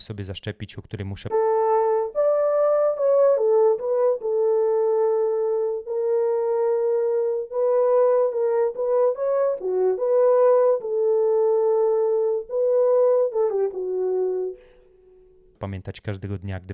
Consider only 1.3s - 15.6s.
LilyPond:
\new Staff \with { instrumentName = "horn" } { \time 4/4 \tempo 4 = 145 a'2 d''2 | cis''4 a'4 b'4 a'4~ | a'2. ais'4~ | ais'2. b'4~ |
b'4 ais'4 b'4 cis''4 | fis'4 b'2 a'4~ | a'2. b'4~ | b'4 a'8 g'8 fis'2 | }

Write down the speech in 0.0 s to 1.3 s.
sobie zaszczepić, o której muszę